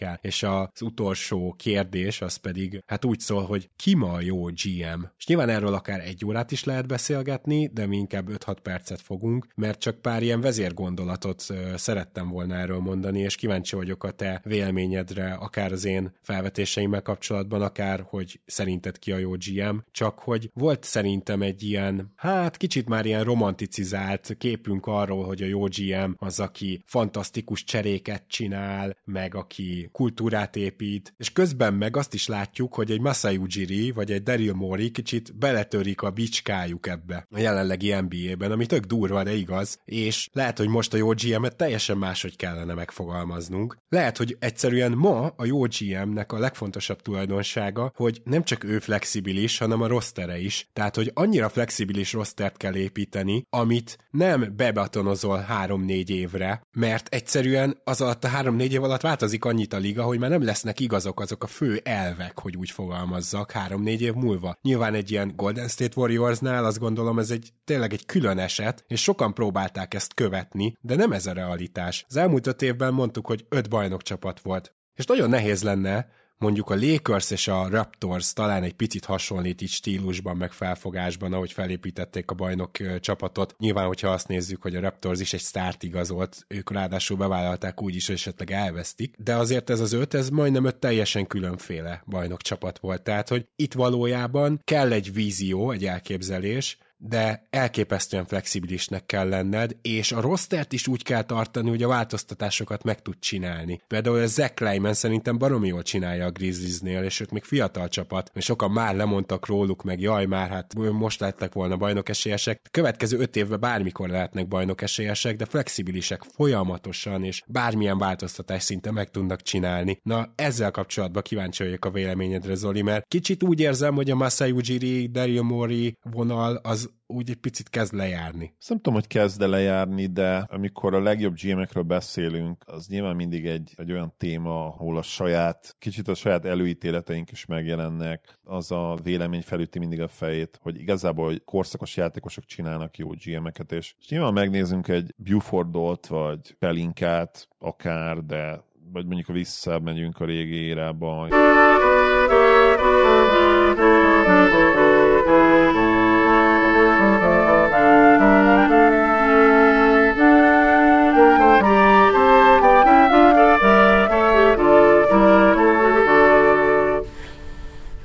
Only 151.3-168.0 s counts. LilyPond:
<<
  \new Staff \with { instrumentName = "flute" } { \time 4/4 \tempo 4 = 122 d''2 e''4 d''4~ | d''4 cis''4 d''8 cis''8 b'4~ | b'4 cis''2. | d''4 f''4 e''8 f''16 g''16 f''8 e''8~ |
e''2 fis''2 | g''4 ais''4 a''4 g''4 | f''4 e''2 d''4~ | d''4 cis''4 d''2 | }
  \new Staff \with { instrumentName = "oboe" } { \time 4/4 a'4 b'4 cis''4 b'4~ | b'4 a'2. | gis'4 a'2.~ | a'2 ais'4 a'4~ |
a'1 | ais'8 c''8 d''4 c''4 d''8 e''8~ | e''8 d''4. cis''4 a'4 | ais'4 a'2. | }
  \new Staff \with { instrumentName = "clarinet" } { \time 4/4 fis'2 g'4 fis'4 | f'4 e'4 d'8 e'8 fis'4 | e'1 | a4 d'2. |
cis'2 d'2~ | d'4 g'2~ g'8 e'8 | f'8 a'8 ais'4 a'8 g'8 f'4 | e'4. fis'16 g'16 fis'2 | }
  \new Staff \with { instrumentName = "bassoon" } { \time 4/4 d'4 b4 ais4 b8 a8 | gis4 a8 gis8 fis8 e8 d4 | e4 a,4 a8. a,16 a8 g8 | f8 e8 d4 g4 a4~ |
a2 d'2 | ais8 a8 g4 c'4 b8 cis'8 | d'4 g4 a4 d4 | g4 a4 d2 | }
>>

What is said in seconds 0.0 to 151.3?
el. És az utolsó kérdés az pedig, hát úgy szól, hogy ki ma a jó GM. És nyilván erről akár egy órát is lehet beszélgetni, de mi inkább 5-6 percet fogunk, mert csak pár ilyen vezérgondolatot szerettem volna erről mondani, és kíváncsi vagyok a te véleményedre, akár az én felvetéseimmel kapcsolatban, akár hogy szerinted ki a jó GM, csak hogy volt szerintem egy ilyen, hát kicsit már ilyen romanticizált képünk arról, hogy a jó GM az, aki fantasztikus cseréket csinál, meg aki kultúrát épít, és közben meg azt is látjuk, hogy egy Masai Ujiri, vagy egy Daryl Morey kicsit beletörik a bicskájuk ebbe a jelenlegi NBA-ben, ami tök durva, de igaz, és lehet, hogy most a jó GM-et teljesen máshogy kellene megfogalmaznunk. Lehet, hogy egyszerűen ma a jó GM-nek a legfontosabb tulajdonsága, hogy nem csak ő flexibilis, hanem a rostere is. Tehát, hogy annyira flexibilis rostert kell építeni, amit nem bebatonozol három-négy évre, mert egyszerűen az alatt a három-négy év alatt változik annyit a liga, hogy már nem lesznek igazok azok a fő elvek, hogy úgy fogalmazzak három-négy év múlva. Nyilván egy ilyen Golden State Warriorsnál azt gondolom ez egy tényleg egy külön eset, és sokan próbálták ezt követni, de nem ez a realitás. Az elmúlt öt évben mondtuk, hogy öt bajnok csapat volt. És nagyon nehéz lenne mondjuk a Lakers és a Raptors talán egy picit hasonlít így stílusban, meg felfogásban, ahogy felépítették a bajnok csapatot. Nyilván, hogyha azt nézzük, hogy a Raptors is egy sztárt igazolt, ők ráadásul bevállalták úgy is, hogy esetleg elvesztik, de azért ez az öt, ez majdnem öt teljesen különféle bajnok csapat volt. Tehát, hogy itt valójában kell egy vízió, egy elképzelés, de elképesztően flexibilisnek kell lenned, és a rostert is úgy kell tartani, hogy a változtatásokat meg tud csinálni. Például a Zach Lyman szerintem baromi jól csinálja a Grizzliesnél, és ők még fiatal csapat, és sokan már lemondtak róluk, meg jaj, már hát most lehetnek volna bajnok esélyesek. A következő öt évben bármikor lehetnek bajnok esélyesek, de flexibilisek folyamatosan, és bármilyen változtatás szinte meg tudnak csinálni. Na, ezzel kapcsolatban kíváncsi vagyok a véleményedre, Zoli, mert kicsit úgy érzem, hogy a Masai Ujiri, Dario Mori vonal az úgy egy picit kezd lejárni. Azt nem tudom, hogy kezd lejárni, de amikor a legjobb GM-ekről beszélünk, az nyilván mindig egy, egy olyan téma, ahol a saját, kicsit a saját előítéleteink is megjelennek, az a vélemény felüti mindig a fejét, hogy igazából hogy korszakos játékosok csinálnak jó GM-eket, és, és nyilván megnézünk egy Bufordot, vagy Pelinkát, akár, de vagy mondjuk ha visszamegyünk a régi érába.